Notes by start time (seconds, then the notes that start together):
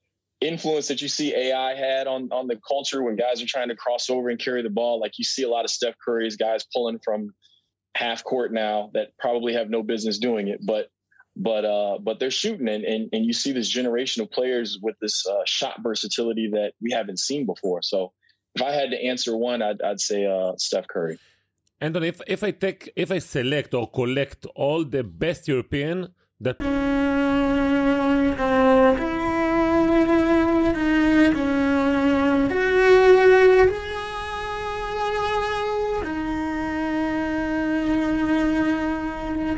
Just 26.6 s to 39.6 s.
26.60 C#4
28.37 C4
28.97 E4
30.74 D#4
31.34 C#4
32.49 F#4
33.67 G#4
36.03 D#4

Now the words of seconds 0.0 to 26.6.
influence that you see AI had on on the culture when guys are trying to cross over and carry the ball. Like you see a lot of Steph Curry's guys pulling from half court now that probably have no business doing it. But but uh, but they're shooting, and, and and you see this generation of players with this uh, shot versatility that we haven't seen before. So if I had to answer one, I'd, I'd say uh, Steph Curry. Anthony, if, if I take, if I select or collect all the best European that